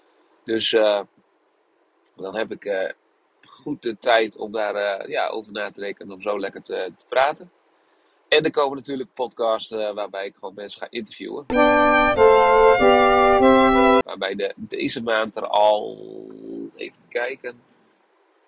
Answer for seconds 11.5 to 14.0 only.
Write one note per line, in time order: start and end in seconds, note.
11.50 12.12 B3
11.50 12.13 D4
11.50 12.16 D5
11.50 12.15 G5
12.14 12.78 A3
12.14 12.77 A4
12.14 12.78 C5
12.14 13.41 F5
12.77 13.39 B3
12.77 14.01 G4
12.77 13.40 D5
13.39 14.01 C4
13.39 13.71 C5
13.39 14.01 E5
13.72 14.01 B4